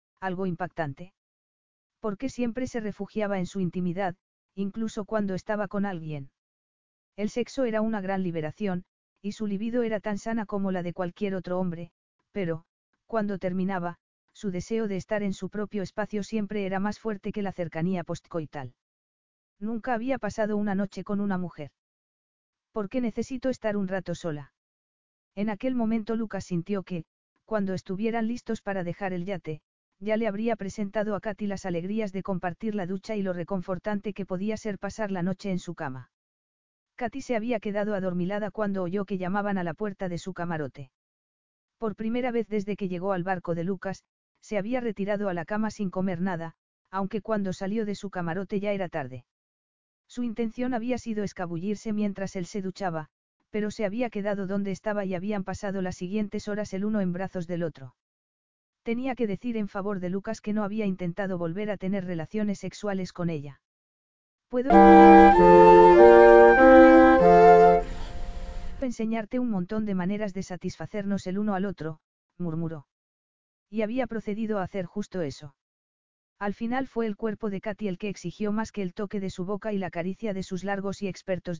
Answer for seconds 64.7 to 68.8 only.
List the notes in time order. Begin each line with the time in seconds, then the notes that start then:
64.70 G3 E4 A#4 G5
65.32 F3 F4 A4 A5
65.93 A#3 D5 G5
66.55 C4 E4 C5
67.19 F3 A4 F5